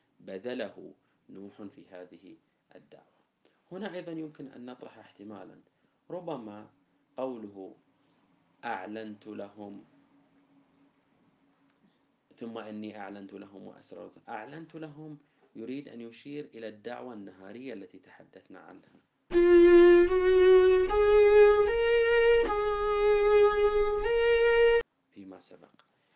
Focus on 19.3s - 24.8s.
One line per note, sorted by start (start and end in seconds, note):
19.33 20.08 F4
20.08 20.87 F#4
20.89 21.67 G#4
21.67 22.46 A#4
22.47 24.04 G#4
24.04 24.81 A#4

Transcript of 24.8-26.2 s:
فيما سبق.